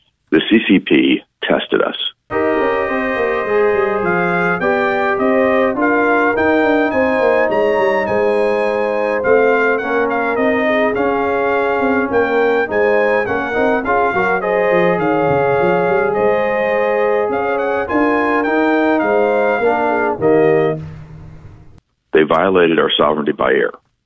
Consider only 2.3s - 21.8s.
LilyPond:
<<
  \new Staff \with { instrumentName = "trumpet" } { \time 4/4 \tempo 4 = 104 dis''2. f''4 | g''4 dis''4 f''4 g''4 | gis''4 ais''4 gis''2 | f''4 fis''8 f''8 dis''4 f''4~ |
f''4 g''4 gis''4 fis''4 | f''4 dis''4 f''2 | dis''2 f''8 fis''8 gis''4 | g''4 f''2 dis''4 | }
  \new Staff \with { instrumentName = "horn" } { \time 4/4 ais'4 c''2. | d''4 c''4 ais'2 | c''4 cis''4 c''2~ | c''4 ais'4. gis'4.~ |
gis'4 ais'4 c''4 ais'4 | gis'8 ais'8 c''4 cis''2 | c''2 cis''4 ais'4~ | ais'4 c''4 ais'8 gis'8 g'4 | }
  \new Staff \with { instrumentName = "trombone" } { \time 4/4 g'2 gis'2 | g'2 f'4 dis'4~ | dis'1 | c'4 cis'4 dis'4 cis'4~ |
cis'2 dis'4 cis'8 dis'8 | f'8 fis'8 gis'2.~ | gis'2. f'4 | dis'2 d'4 ais4 | }
  \new Staff \with { instrumentName = "tuba" } { \time 4/4 dis'8 cis'8 c'8 ais8 gis8 g8 f4 | b4 c'4 d'4 dis'8 d'8 | c'8 ais8 gis8 g8 gis2 | a4 ais4 c'4 cis'4~ |
cis'8 c'8 ais4 gis4 ais8 c'8 | cis'8 fis4 f8 dis8 cis8 f8 g8 | gis2 cis'4 d'4 | dis'4 gis4 ais4 dis4 | }
>>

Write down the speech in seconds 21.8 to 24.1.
They violated our sovereignty by air.